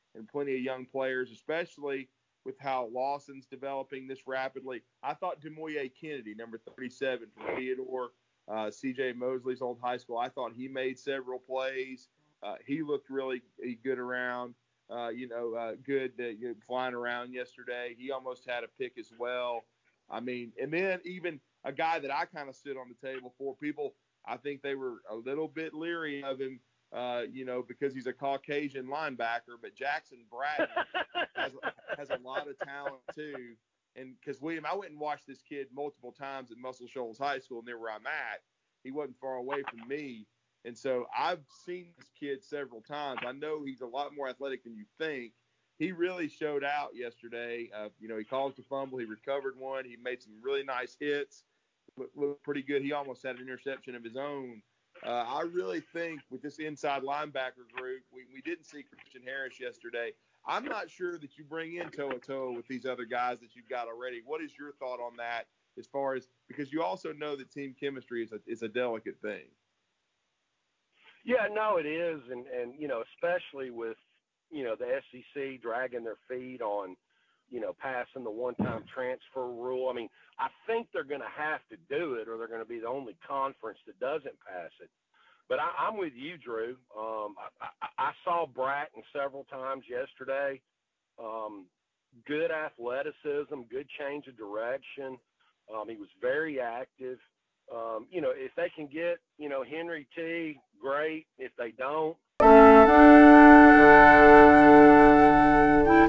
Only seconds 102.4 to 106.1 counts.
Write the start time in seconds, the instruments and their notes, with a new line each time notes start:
102.40 bassoon A3, clarinet C#4, oboe A4, flute E5
102.85 bassoon D4, clarinet D4, flute F#5
103.76 bassoon D3
105.85 clarinet E4, flute G5